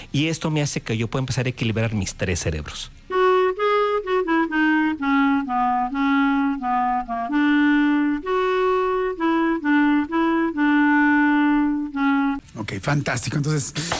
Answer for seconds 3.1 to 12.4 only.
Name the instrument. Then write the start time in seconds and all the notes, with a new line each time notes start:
clarinet
3.10 F#4
3.56 G#4
4.03 F#4
4.24 E4
4.48 D#4
4.98 C#4
5.45 B3
5.90 C#4
6.59 B3
7.06 A#3
7.29 D4
8.22 F#4
9.16 E4
9.60 D4
10.08 E4
10.53 D4
11.91 C#4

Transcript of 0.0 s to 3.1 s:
Y esto me hace que yo pueda empezar a equilibrar mis tres cerebros.